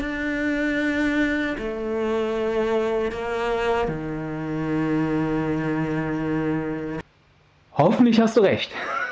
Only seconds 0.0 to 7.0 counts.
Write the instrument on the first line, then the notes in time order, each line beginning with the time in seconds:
cello
0.00 D4
1.58 A3
3.11 A#3
3.88 D#3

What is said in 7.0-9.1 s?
Hoffentlich hast du recht.